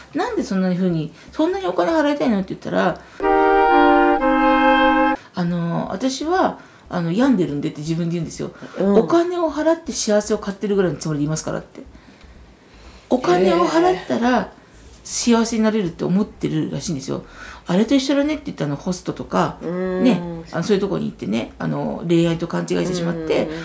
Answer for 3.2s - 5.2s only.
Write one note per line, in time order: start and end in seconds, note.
3.20 3.70 D#4
3.20 3.67 G4
3.20 4.19 A#4
3.20 4.19 G5
3.67 4.19 D4
3.67 4.17 F4
4.17 5.15 C4
4.17 5.15 D#4
4.17 5.15 C5
4.17 5.15 G#5